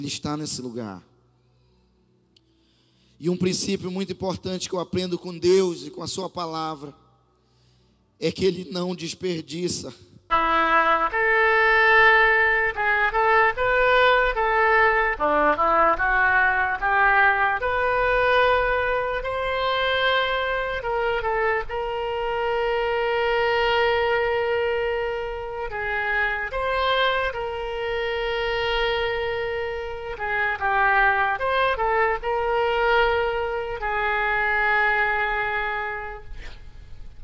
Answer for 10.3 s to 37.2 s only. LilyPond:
\new Staff \with { instrumentName = "oboe" } { \time 4/4 \tempo 4 = 74 e'4 a'2 gis'8 a'8 | b'4 a'4 d'8 e'8 fis'4 | g'4 b'2 c''4~ | c''4 ais'8 a'8 ais'2~ |
ais'2. gis'4 | c''4 ais'2.~ | ais'8 gis'8 g'4 c''8 a'8 ais'4~ | ais'4 gis'2. | }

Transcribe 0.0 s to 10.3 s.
ele está nesse lugar. E um princípio muito importante que eu aprendo com Deus e com a Sua palavra é que Ele não desperdiça